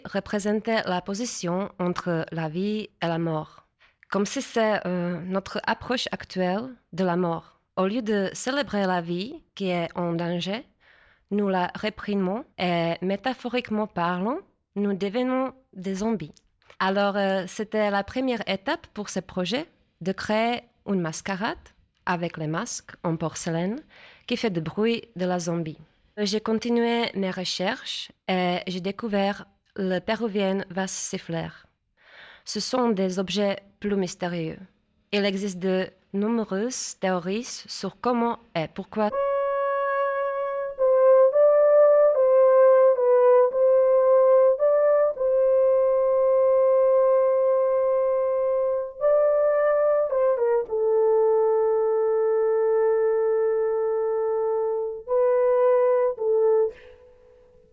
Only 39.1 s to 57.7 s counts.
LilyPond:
\new Staff \with { instrumentName = "horn" } { \time 4/4 \tempo 4 = 109 cis''2. c''4 | d''4. c''4. b'4 | c''2 d''4 c''4~ | c''1~ |
c''2 d''2 | c''8 ais'8 a'2.~ | a'1~ | a'4 b'2 a'4 | }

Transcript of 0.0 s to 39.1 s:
représentait la position entre la vie et la mort, comme si c'est euh, notre approche actuelle de la mort. Au lieu de célébrer la vie qui est en danger, nous la réprimons et métaphoriquement parlant, nous devenons des zombies. Alors, euh, c'était la première étape pour ce projet de créer une mascarade avec les masques en porcelaine qui fait du bruit de la zombie. J'ai continué mes recherches et j'ai découvert le péruvien vase siffleur. Ce sont des objets plus mystérieux. Il existe de nombreuses théories sur comment et pourquoi